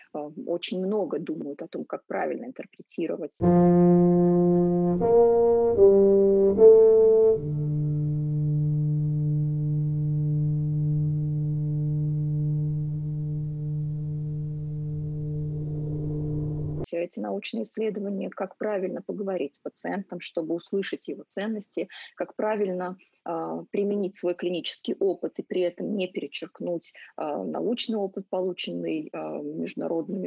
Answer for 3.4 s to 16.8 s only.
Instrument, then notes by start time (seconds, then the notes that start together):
tuba
3.41 F3
5.00 A#3
5.76 G3
6.57 A3
7.35 D3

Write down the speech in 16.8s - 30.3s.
эти научные исследования, как правильно поговорить с пациентом, чтобы услышать его ценности, как правильно применить свой клинический опыт и при этом не перечеркнуть а, научный опыт, полученный а, международными